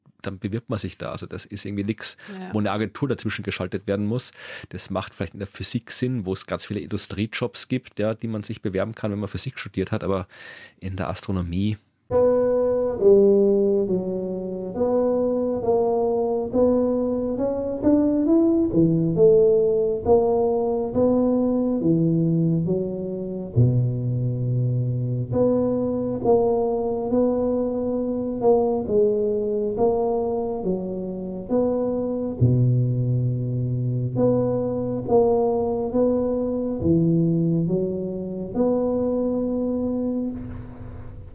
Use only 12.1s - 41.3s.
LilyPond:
\new Staff \with { instrumentName = "tuba" } { \time 4/4 \tempo 4 = 68 b4 g4 fis4 b4 | ais4 b4 cis'8 d'8 e'8 e8 | a4 ais4 b4 e4 | fis4 b,2 b4 |
ais4 b4. ais8 gis4 | ais4 fis4 b4 b,4~ | b,4 b4 ais4 b4 | e4 fis4 b2 | }